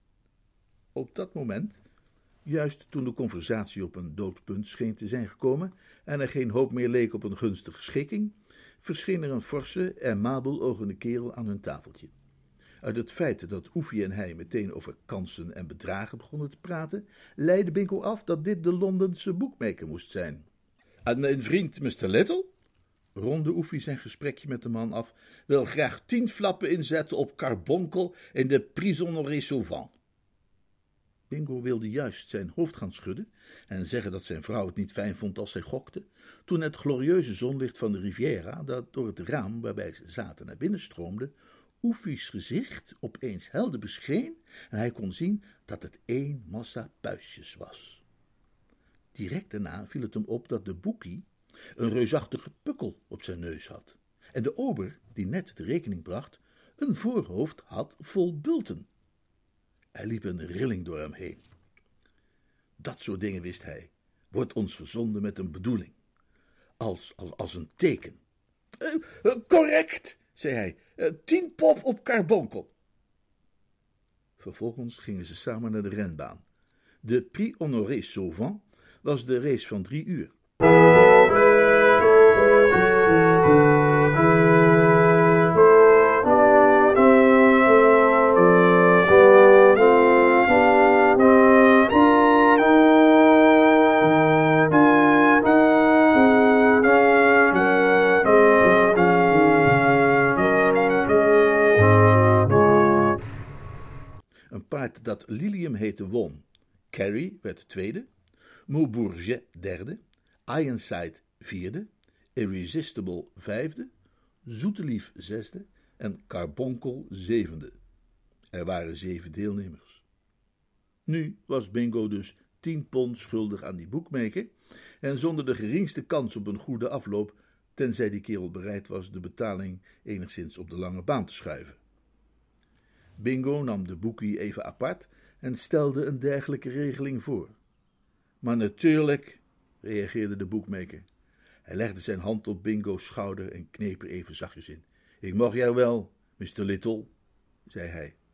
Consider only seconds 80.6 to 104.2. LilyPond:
<<
  \new Staff \with { instrumentName = "trumpet" } { \time 4/4 \tempo 4 = 85 e''4 b'4 cis''2 | b'2. c''4 | d''4 e''2 d''4~ | d''4 f''2 dis''4 |
ais''4 g''2. | gis''4 fis''2 f''4 | fis''4 dis''4 f''2 | dis''8 f''16 fis''16 dis''2 cis''4 | }
  \new Staff \with { instrumentName = "horn" } { \time 4/4 gis'8 a'8 b'4 a'8 b'8 a'4~ | a'4 gis'2 a'4 | g'2 a'2 | g'4 f'4 g'2 |
ais'1~ | ais'2 gis'2 | ais'4 gis'2. | ais'4 gis'4. fis'8 f'4 | }
  \new Staff \with { instrumentName = "trombone" } { \time 4/4 b4 e'2 fis'4~ | fis'4 e'2. | d'4 c'2. | b4 c'4 d'4 c'4 |
f'4 dis'2. | f'4 dis'2 cis'4~ | cis'4 c'4 cis'2~ | cis'2 c'4 gis4 | }
  \new Staff \with { instrumentName = "tuba" } { \time 4/4 e8 fis8 gis4 a8 gis8 fis8 e8 | d4 e2 a4 | b4 c'4 a4 f4 | g4 a4 b4 c'4 |
d'4 dis'2 dis4 | d'4 dis'4 c'4 cis'4 | fis4 gis8 fis8 f8 dis8 cis4 | fis4 gis4 gis,4 cis4 | }
>>